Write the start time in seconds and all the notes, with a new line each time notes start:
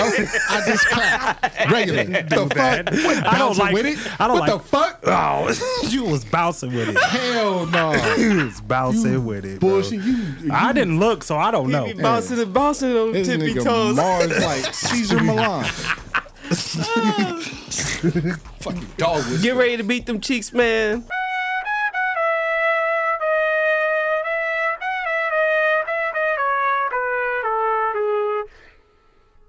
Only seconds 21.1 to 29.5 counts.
21.10 F#5
21.64 G#5
21.93 F#5
22.15 E5
23.20 D#5
24.23 E5
24.80 F#5
25.05 E5
25.30 D#5
25.87 E5
26.13 D#5
26.37 C#5
26.91 B4
27.43 A4
27.94 G#4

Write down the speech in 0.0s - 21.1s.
I just clapped regularly. The do fuck? that. What, I don't bouncing like- with it? I don't what like- the fuck? Oh, you was bouncing with it. Hell no. You was bouncing You with it. bro. Bullshit. You, you I didn't look, so I don't know. He be bouncing and bouncing on This tippy nigga toes. Mars like Caesar Milan. Fucking dog was Get ready to beat them cheeks, man.